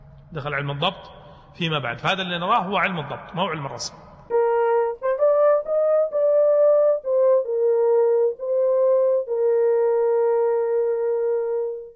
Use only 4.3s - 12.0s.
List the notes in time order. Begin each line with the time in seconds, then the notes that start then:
4.30 A#4
5.01 C5
5.18 D5
5.65 D#5
6.11 D5
7.04 C5
7.44 A#4
8.38 C5
9.27 A#4